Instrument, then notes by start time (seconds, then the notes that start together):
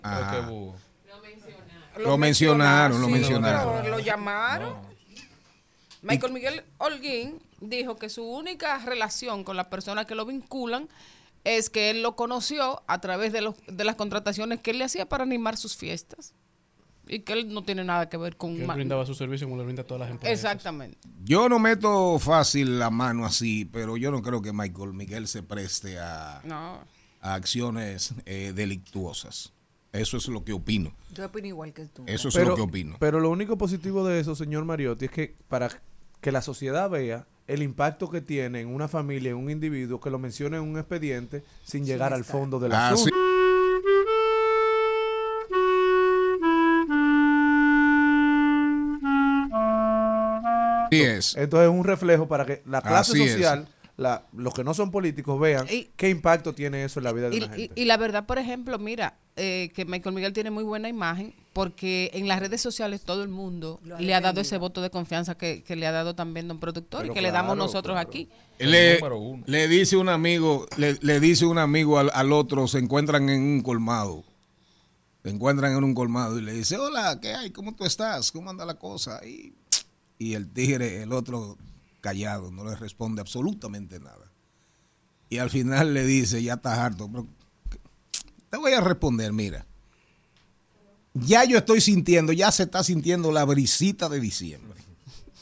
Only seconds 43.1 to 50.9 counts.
clarinet
43.10 F#4
43.83 G4
44.04 A4
45.50 F#4
46.39 E4
46.86 D4
48.99 C#4
49.50 A3
50.41 A#3